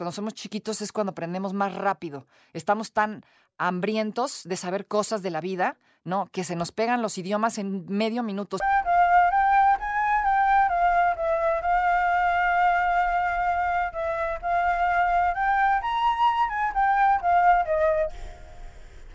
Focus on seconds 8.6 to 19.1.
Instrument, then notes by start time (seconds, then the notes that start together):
flute
8.60 G5
8.84 F5
9.30 G5
9.80 G#5
10.24 G5
10.68 F5
11.16 E5
11.61 F5
13.92 E5
14.41 F5
15.34 G5
15.81 A#5
16.49 G#5
16.74 G5
17.21 F5
17.65 D#5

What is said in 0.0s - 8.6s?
Cuando somos chiquitos es cuando aprendemos más rápido. Estamos tan hambrientos de saber cosas de la vida, ¿no? Que se nos pegan los idiomas en medio minuto.